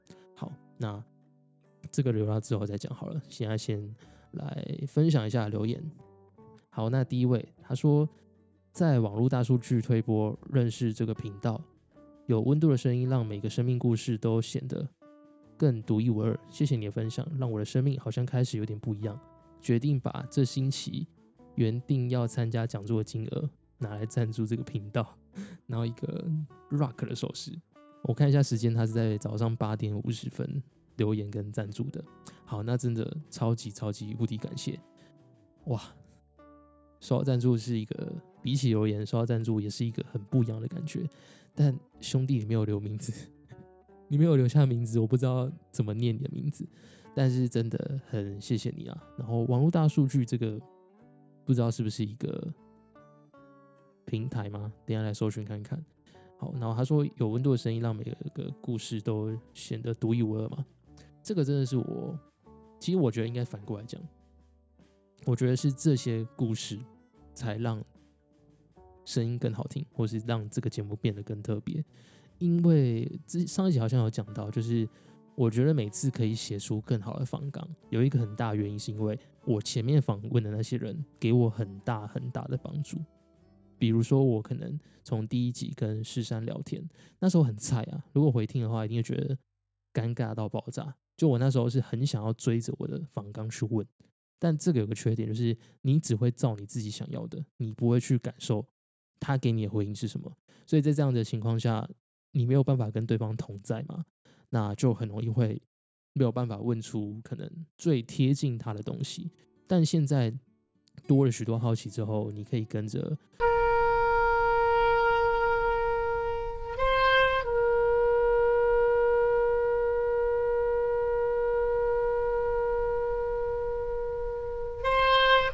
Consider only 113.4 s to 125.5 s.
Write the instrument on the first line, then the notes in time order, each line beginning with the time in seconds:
oboe
113.40 A#4
116.77 C5
117.44 A#4
124.83 C5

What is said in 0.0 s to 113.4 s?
好，那这个留到之后再讲好了，现在先来分享一下留言。好，那第一位他说，在网络大数据推播认识这个频道，有温度的声音让每个生命故事都显得更独一无二。谢谢你的分享，让我的生命好像开始有点不一样。决定把这星期原定要参加讲座的金额拿来赞助这个频道，然后一个 rock 的手势。我看一下时间，他是在早上八点五十分留言跟赞助的。好，那真的超级超级无敌感谢，哇！收到赞助是一个比起留言，收到赞助也是一个很不一样的感觉。但兄弟，你没有留名字，你没有留下名字，我不知道怎么念你的名字。但是真的很谢谢你啊！然后网络大数据这个不知道是不是一个平台吗？等下来搜寻看看。然后他说有温度的声音让每个故事都显得独一无二嘛。这个真的是我，其实我觉得应该反过来讲，我觉得是这些故事。才让声音更好听，或是让这个节目变得更特别。因为之上一集好像有讲到，就是我觉得每次可以写出更好的访纲，有一个很大原因是因为我前面访问的那些人给我很大很大的帮助。比如说，我可能从第一集跟世山聊天，那时候很菜啊，如果回听的话，一定会觉得尴尬到爆炸。就我那时候是很想要追着我的访刚去问。但这个有个缺点，就是你只会照你自己想要的，你不会去感受他给你的回应是什么。所以在这样的情况下，你没有办法跟对方同在嘛，那就很容易会没有办法问出可能最贴近他的东西。但现在多了许多好奇之后，你可以跟着